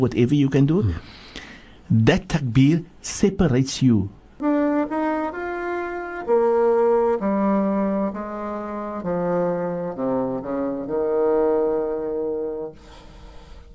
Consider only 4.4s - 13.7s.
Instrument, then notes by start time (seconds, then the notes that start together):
bassoon
4.40 D4
4.90 D#4
5.32 F4
6.26 A#3
7.19 G3
8.13 G#3
9.03 F3
9.95 C3
10.42 C#3
10.87 D#3